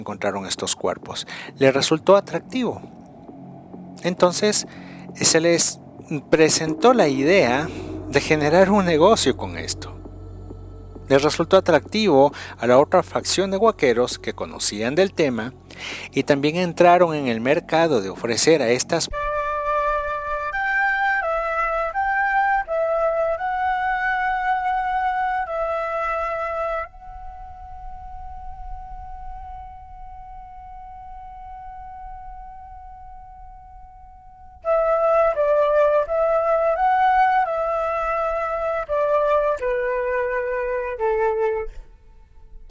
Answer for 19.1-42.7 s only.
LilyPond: \new Staff \with { instrumentName = "flute" } { \time 4/4 \tempo 4 = 85 d''2 g''4 e''4 | g''4 e''4 fis''2~ | fis''4 e''2 fis''4~ | fis''1~ |
fis''1~ | fis''2 e''4 d''4 | e''4 fis''4 e''2 | d''4 b'2 a'4 | }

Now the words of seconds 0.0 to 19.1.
encontraron estos cuerpos. Les resultó atractivo. Entonces se les presentó la idea de generar un negocio con esto. Les resultó atractivo a la otra facción de guaqueros que conocían del tema y también entraron en el mercado de ofrecer a estas